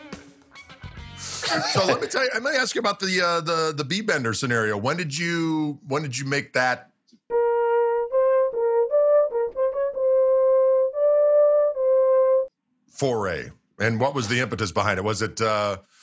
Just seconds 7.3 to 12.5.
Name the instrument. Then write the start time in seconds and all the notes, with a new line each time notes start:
horn
7.30 A#4
8.11 C5
8.53 A#4
8.90 D5
9.31 A#4
9.55 C5
9.72 C#5
9.94 C5
10.93 D5
11.74 C5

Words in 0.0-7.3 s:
so let me tell you. I me ask you about the uh, the the B bender scenario. When did you when did you make that